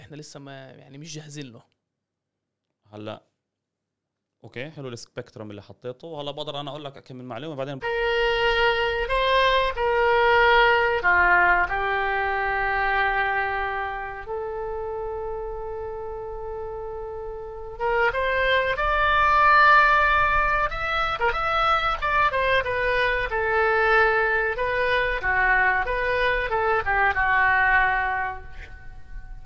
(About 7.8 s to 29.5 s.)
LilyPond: \new Staff \with { instrumentName = "oboe" } { \time 4/4 \tempo 4 = 93 ais'2 c''4 ais'4~ | ais'4 f'4 g'2~ | g'2 a'2~ | a'2.~ a'8 ais'8 |
c''4 d''2. | e''8. ais'16 e''4 d''8 c''8 b'4 | a'2 b'4 fis'4 | b'4 a'8 g'8 fis'2 | }